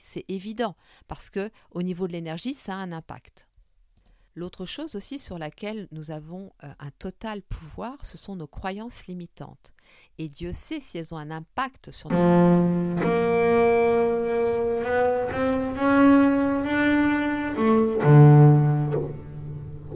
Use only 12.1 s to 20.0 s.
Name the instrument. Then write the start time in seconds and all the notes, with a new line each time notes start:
double bass
12.10 F3
13.03 A#3
14.84 B3
15.32 C4
15.75 C#4
16.64 D4
17.56 A3
18.03 D3